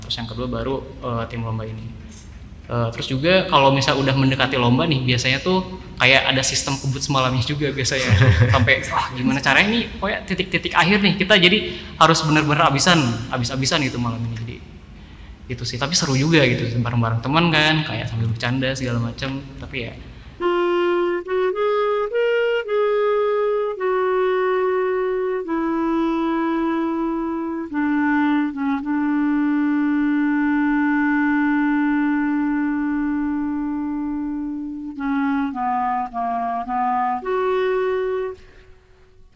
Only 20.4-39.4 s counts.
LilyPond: \new Staff \with { instrumentName = "clarinet" } { \time 4/4 \tempo 4 = 107 f'4. fis'8 gis'4 ais'4 | gis'2 fis'2~ | fis'4 e'2.~ | e'4 d'4. cis'8 d'4~ |
d'1~ | d'1~ | d'2 cis'4 b4 | ais4 b4 fis'2 | }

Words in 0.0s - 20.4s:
Terus yang kedua baru eh, tim lomba ini. Eh, terus juga kalau misal udah mendekati lomba nih biasanya tuh kayak ada sistem kebut semalamnya juga biasanya. Sampai wah gimana caranya nih? Pokoknya titik-titik akhir nih kita jadi harus bener-bener abisan abis-abisan gitu malam ini. Jadi itu sih. Tapi seru juga gitu bareng-bareng teman kan kayak sambil bercanda segala macam tapi ya